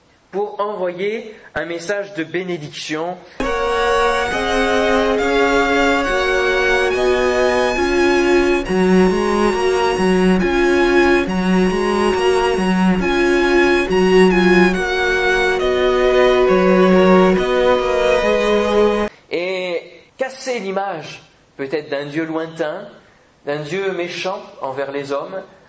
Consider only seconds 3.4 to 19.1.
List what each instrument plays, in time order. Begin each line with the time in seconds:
3.40 cello A#3, viola A#4, violin C#5 F#5
4.31 cello C4, viola G#4, violin D#5
5.17 cello C#4, violin C#5 F5
6.03 cello A#3, viola F#4, violin F#5
6.90 cello B3, violin D#5 G#5
7.75 cello C#4, viola F4, violin C#5
8.65 cello F#3, viola F#4, violin A#5
9.10 cello G#3
9.53 cello A#3
9.98 cello F#3
10.39 cello C#4, viola F4, violin G#5
11.25 cello F#3, viola F#4, violin A#5
11.70 cello G#3
12.14 cello A#3
12.57 cello F#3
12.99 cello C#4, viola F4, violin G#5
13.86 cello F#3, viola F#4, violin A#5
14.30 viola F4, violin G#5
14.72 cello A#3, viola F#4, violin F#5
15.59 cello B3, violin D#5
16.04 violin B4
16.48 cello F#3, violin C#5
16.94 violin A#4
17.33 cello B3, violin B4 D#5
17.79 cello A#3
18.22 cello G#3, viola G#4